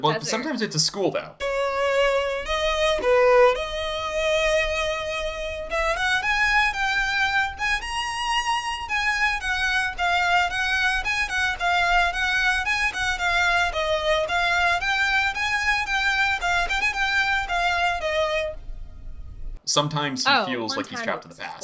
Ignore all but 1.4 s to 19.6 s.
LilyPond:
\new Staff \with { instrumentName = "violin" } { \time 4/4 \tempo 4 = 112 cis''2 dis''4 b'4 | dis''1 | e''8 fis''8 gis''4 g''4. gis''8 | ais''2 gis''4 fis''4 |
f''4 fis''4 gis''8 fis''8 f''4 | fis''4 gis''8 fis''8 f''4 dis''4 | f''4 g''4 gis''4 g''4 | f''8 g''16 gis''16 g''4 f''4 dis''4 | }